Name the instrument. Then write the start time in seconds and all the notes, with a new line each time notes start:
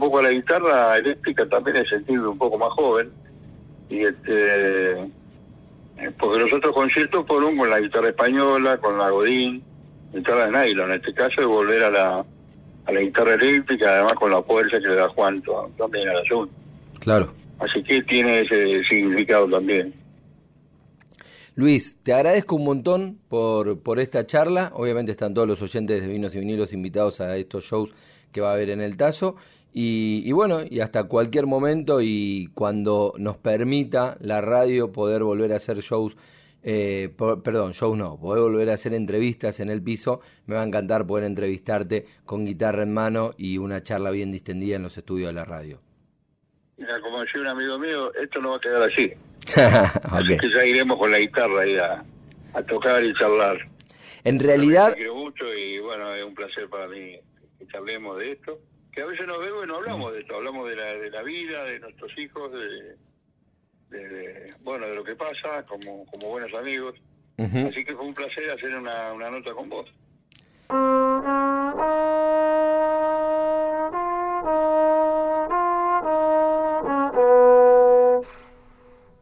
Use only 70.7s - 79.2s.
trombone
70.70 C4
71.22 C#4
71.79 D#4
73.92 F4
74.44 D#4
75.49 F4
76.03 D#4
76.86 C#4
77.15 B3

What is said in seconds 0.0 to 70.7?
poco a la guitarra eléctrica también en sentido un poco más joven. Y este porque los otros conciertos fueron con la guitarra española con la Godín guitarra de nylon. En este caso es volver a la a la guitarra eléctrica además con la fuerza que le da Juan también a la azul claro. Así que tiene ese significado también. Luis, te agradezco un montón por, por esta charla. Obviamente están todos los oyentes de Vinos y Vinilos invitados a estos shows que va a haber en el Tazo. Y, bueno, y hasta cualquier momento y cuando nos permita la radio poder volver a hacer shows, eh, perdón, shows no, poder volver a hacer entrevistas en el piso, me va a encantar poder entrevistarte con guitarra en mano y una charla bien distendida en los estudios de la radio. Mira, como decía un amigo mío, esto no va a quedar así. Así que ya iremos con la guitarra ahí a, tocar y charlar. En realidad... quiero mucho y bueno, es un placer para mí que charlemos de esto. Que a veces nos vemos y no hablamos de esto, hablamos de la, de la vida, de nuestros hijos, de, bueno, de lo que pasa como, como buenos amigos. Así que fue un placer hacer una, una nota con vos.